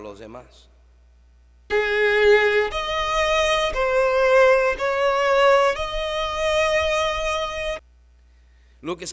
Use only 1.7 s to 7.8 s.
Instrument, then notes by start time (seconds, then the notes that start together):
violin
1.70 G#4
2.71 D#5
3.73 C5
4.78 C#5
5.75 D#5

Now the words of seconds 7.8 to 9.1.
Lucas